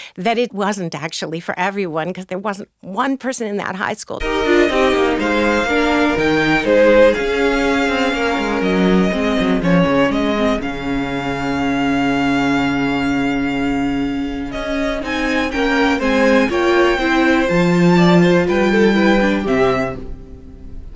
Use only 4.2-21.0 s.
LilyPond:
<<
  \new Staff \with { instrumentName = "violin" } { \time 4/4 \tempo 4 = 122 dis''2 f''2 | g''4 c''4 f''2~ | f''4 dis''2 cis''4 | dis''4 f''2.~ |
f''1~ | f''4 dis''4 gis''4 g''4 | gis''4 g''2 a''4~ | a''4 g''2 e''4 | }
  \new Staff \with { instrumentName = "violin" } { \time 4/4 ais'4 g'4 c''4 ais'4~ | ais'4 gis'2. | ais'2 gis'2~ | gis'1~ |
gis'1~ | gis'2. ais'4 | c''4 cis''4 c''2 | d''8 c''8 b'8 a'8 b'4 g'4 | }
  \new Staff \with { instrumentName = "viola" } { \time 4/4 g'8 f'8 dis'2 d'4 | dis'2 cis'2~ | cis'2 c'4 cis'4~ | cis'8 c'8 cis'2.~ |
cis'1~ | cis'2 dis'4 cis'4 | c'4 f'4 e'4 f'4~ | f'2 e'8 d'8 c'4 | }
  \new Staff \with { instrumentName = "cello" } { \time 4/4 dis'8 d'8 c'8 ais8 gis4 ais4 | dis4 gis4 cis'4. c'8 | ais8 gis8 fis4 gis8 fis8 f8 cis8 | gis4 cis2.~ |
cis1~ | cis4 cis'4 c'4 ais4 | gis4 ais4 c'4 f4~ | f4 g2 c4 | }
>>